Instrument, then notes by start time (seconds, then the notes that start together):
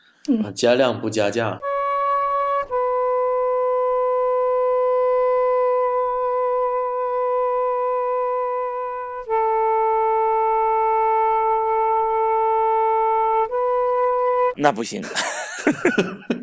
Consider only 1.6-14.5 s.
saxophone
1.60 C#5
2.69 B4
9.27 A4
13.48 B4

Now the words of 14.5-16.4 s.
那不行。